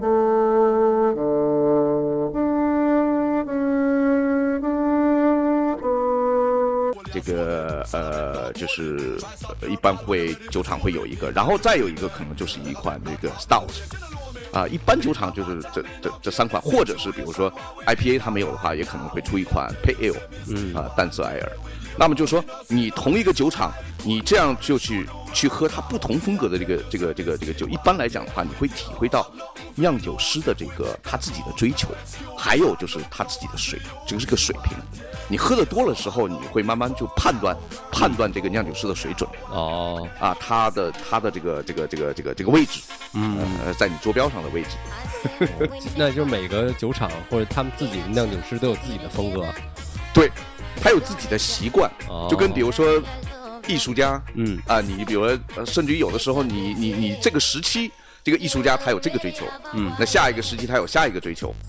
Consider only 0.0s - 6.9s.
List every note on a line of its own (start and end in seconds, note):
0.00 1.14 A3
1.14 2.29 D3
2.32 3.45 D4
3.45 4.60 C#4
4.60 5.76 D4
5.81 6.93 B3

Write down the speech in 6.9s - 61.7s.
这个呃，就是、呃一般会酒厂会有一个，然后再有一个可能就是一款那个 stout。啊，一般酒厂就是这这这三款，或者是比如说 IPA 它没有的话，也可能会出一款 Pale Ale，嗯啊，淡色艾尔。那么就说你同一个酒厂，你这样就去去喝它不同风格的这个这个这个这个酒，一般来讲的话，你会体会到酿酒师的这个他自己的追求，还有就是他自己的水，这个是个水平。你喝的多了时候，你会慢慢就判断判断这个酿酒师的水准哦，啊，他的他的这个这个这个这个这个位置，嗯，呃，在你坐标上的位置。那就是每个酒厂或者他们自己的酿酒师都有自己的风格。对，他有自己的习惯哦，就跟比如说艺术家，嗯啊，你比如甚至于有的时候你，你你这个时期。这个艺术家他有这个追求，嗯。那下一个时期他有下一个追求